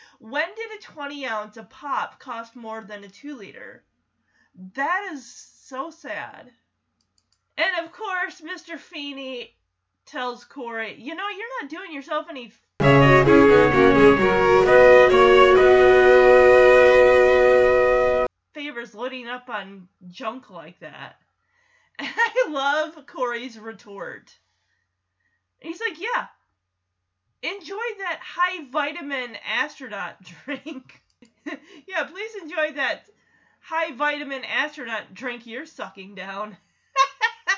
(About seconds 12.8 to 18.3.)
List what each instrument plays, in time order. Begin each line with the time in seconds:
12.80 double bass C#3, viola G#4, violin C#5, trumpet E5
13.01 viola F#4, trumpet D#5
13.25 double bass C#4, viola E4, violin G#4, trumpet C#5
13.49 double bass B3, viola D#4
13.72 double bass A#3, viola C#4, violin F#4
13.94 double bass G#3, violin G#4
14.17 double bass F#3, viola F#4, violin A#4
14.64 double bass B3, violin B4, trumpet D#5
15.09 double bass A#3, violin C#5, trumpet C#5
15.55 double bass B3, violin B4, trumpet D#5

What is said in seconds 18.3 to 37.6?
favors loading up on junk like that. And I love Corey's retort. He's like, yeah, enjoy that high vitamin astronaut drink. yeah, please enjoy that high vitamin astronaut drink you're sucking down.